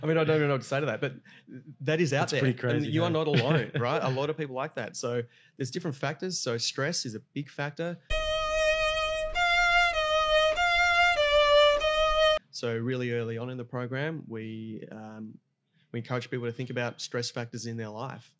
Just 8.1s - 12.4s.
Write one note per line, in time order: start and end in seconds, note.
8.10 9.32 D#5
9.34 9.93 F5
9.93 10.54 D#5
10.56 11.16 F5
11.16 11.77 D5
11.80 12.37 D#5